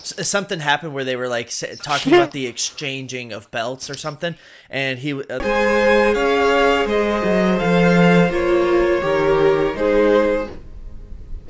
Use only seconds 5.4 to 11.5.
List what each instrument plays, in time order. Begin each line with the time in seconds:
5.40 cello G#3, viola G#4, violin C5 G#5
6.14 cello C#4, violin C#5 F5
6.85 cello G#3, violin C5 D#5
7.24 cello F#3
7.57 cello F3, viola A4, violin F5
8.29 cello A#3, viola F4, violin C#5
9.01 cello D#3, viola G4, violin A#4
9.74 cello G#3, viola D#4, violin G#4 C5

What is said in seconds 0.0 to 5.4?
something happened where they were like talking about the exchanging of belts or something, and he uh,